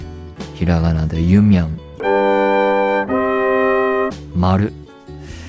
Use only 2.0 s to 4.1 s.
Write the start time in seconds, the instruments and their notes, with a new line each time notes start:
2.00 tuba G3, trombone D4, horn B4, trumpet G5
3.07 tuba C4, trombone C4, horn G4, trumpet D#5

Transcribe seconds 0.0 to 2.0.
ひらがなでゆみゃん、